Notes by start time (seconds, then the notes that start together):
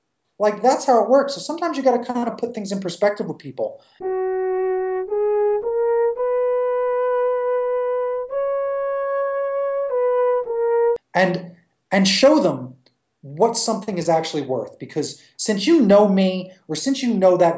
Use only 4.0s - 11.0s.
4.00 F#4
5.07 G#4
5.63 A#4
6.16 B4
8.29 C#5
9.89 B4
10.46 A#4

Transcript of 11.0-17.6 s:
and and show them what something is actually worth because since you know me or since you know that